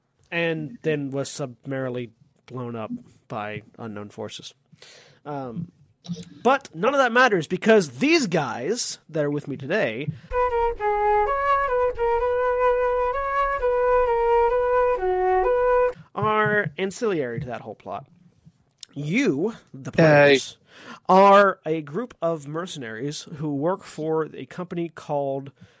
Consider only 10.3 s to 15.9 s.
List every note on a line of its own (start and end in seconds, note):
10.31 10.50 B4
10.50 10.73 A#4
10.79 11.26 G#4
11.26 11.68 C#5
11.68 11.91 B4
11.97 12.19 A#4
12.19 13.13 B4
13.13 13.59 C#5
13.60 14.06 B4
14.06 14.49 A#4
14.49 14.96 B4
14.97 15.43 F#4
15.43 15.90 B4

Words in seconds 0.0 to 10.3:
and then was summarily blown up by unknown forces. Um, but none of that matters because these guys that are with me today